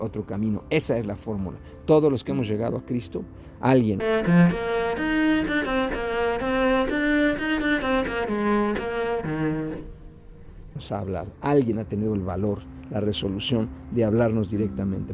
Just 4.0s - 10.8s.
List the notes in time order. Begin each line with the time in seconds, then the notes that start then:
4.00 A3
4.26 F3
4.50 A#3
4.97 D#4
5.47 D4
5.65 C4
5.94 A#3
6.40 C4
6.89 D4
7.38 D#4
7.61 D4
7.81 C4
8.07 A#3
8.27 G#3
8.78 A#3
9.23 D#3